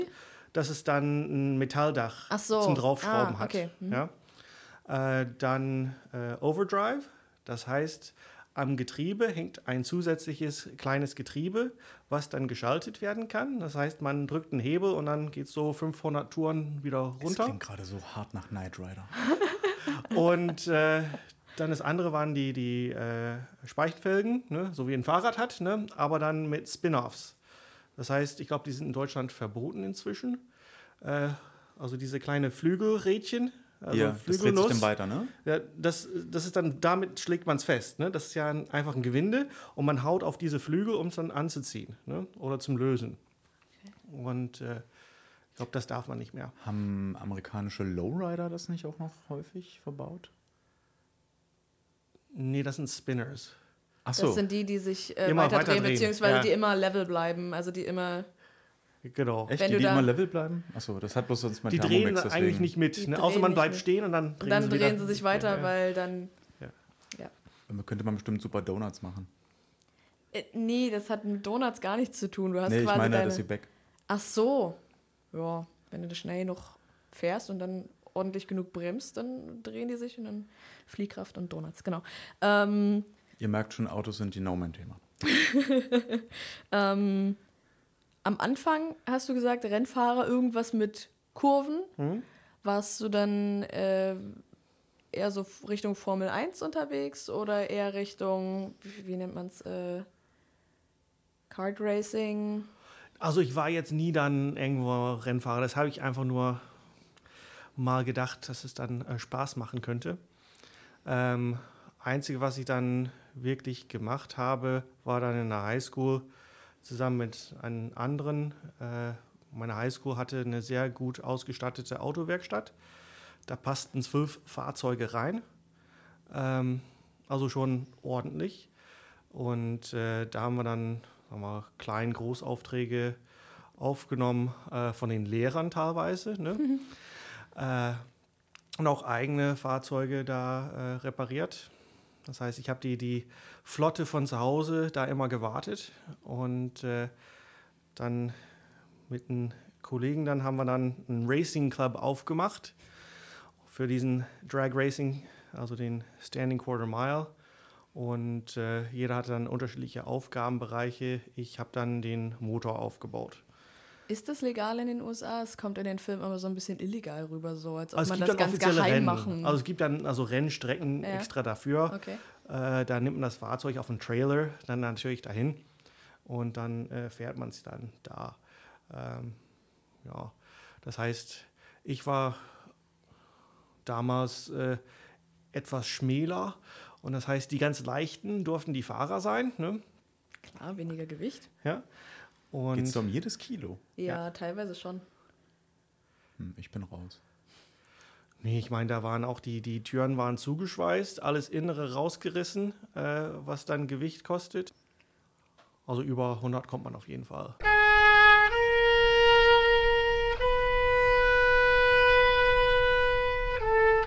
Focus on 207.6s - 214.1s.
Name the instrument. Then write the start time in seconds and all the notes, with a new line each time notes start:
oboe
207.63 G#4
208.51 A#4
210.39 B4
213.60 A4